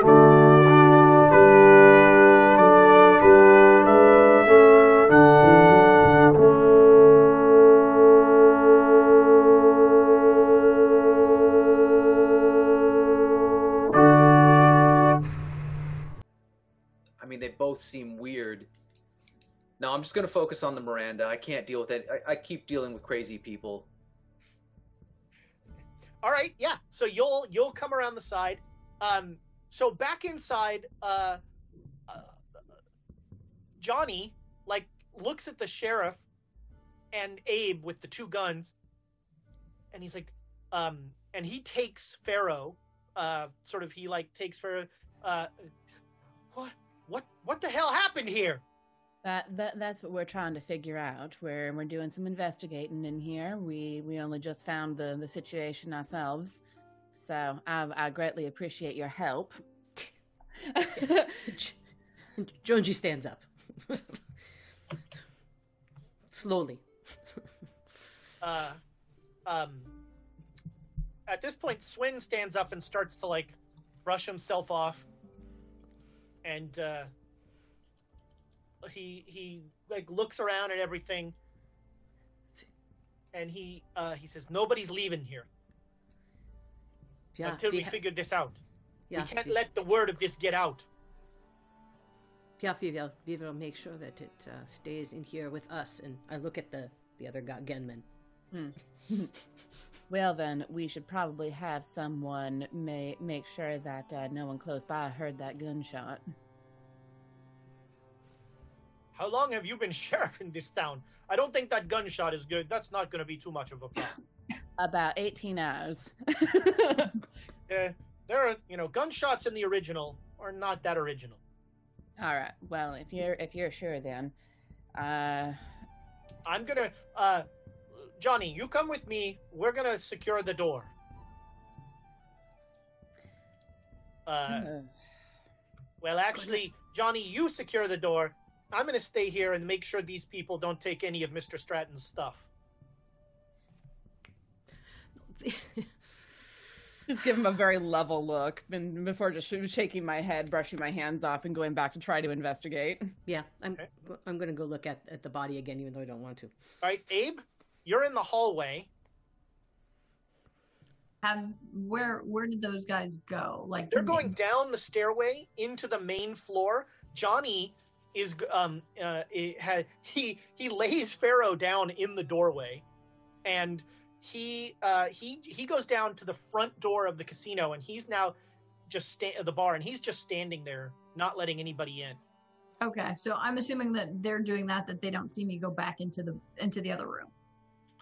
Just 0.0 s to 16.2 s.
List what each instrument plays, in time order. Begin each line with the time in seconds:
0.00 tuba D3, trombone A3, horn F#4
0.06 trumpet D5
0.69 trombone D4
1.29 tuba G3, horn G4, trumpet B4
2.57 tuba F#3, horn A4, trumpet D5
3.20 tuba G3, horn G4, trumpet B4
3.82 tuba G#3, horn B4, trumpet E5
4.46 tuba A3, trombone C#4, horn A4
5.07 tuba D3, trombone D4, trumpet F#5
5.43 tuba E3
5.69 tuba F#3
6.04 tuba D3
6.33 tuba A3, trombone C#4, trumpet E5
13.92 tuba D3, trombone F#4, trumpet D5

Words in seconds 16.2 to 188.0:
I mean, they both seem weird. No, I'm just gonna focus on the Miranda. I can't deal with it. I, I keep dealing with crazy people. All right, yeah. So you'll you'll come around the side. Um, so back inside, uh, uh, Johnny like looks at the sheriff and Abe with the two guns, and he's like, um, and he takes Pharaoh. Uh, sort of he like takes Pharaoh. Uh, what what what the hell happened here? That, that that's what we're trying to figure out. We're we're doing some investigating in here. We we only just found the the situation ourselves, so I I greatly appreciate your help. Jonesy stands up. Slowly. uh, um, at this point, Sven stands up and starts to like brush himself off, and uh, he he like looks around at everything, and he uh, he says, "Nobody's leaving here Yeah, until we ha- figure this out. yeah, we can't we- let the word of this get out." Yeah, we will, we will make sure that it uh, stays in here with us. And I look at the, the other guy, Genman. Well then, we should probably have someone may make sure that uh, no one close by heard that gunshot. How long have you been sheriff in this town? I don't think that gunshot is good. That's not going to be too much of a problem. About eighteen hours. uh, there are, you know, gunshots in the original are not that original. All right. Well, if you're if you're sure, then uh, I'm gonna, uh, Johnny, you come with me. We're gonna secure the door. Uh, well, actually, Johnny, you secure the door. I'm gonna stay here and make sure these people don't take any of Mr. Stratton's stuff. Just give him a very level look, and before just shaking my head, brushing my hands off, and going back to try to investigate. Yeah, I'm, Okay. I'm going to go look at, at the body again, even though I don't want to. All right, Abe, you're in the hallway. Have where where did those guys go? Like They're going down the stairway into the main floor. Johnny is um uh it had he he lays Pharaoh down in the doorway, and he uh he he goes down to the front door of the casino, and he's now just sta- the bar, and he's just standing there, not letting anybody in. Okay, so I'm assuming that they're doing that that they don't see me go back into the into the other room.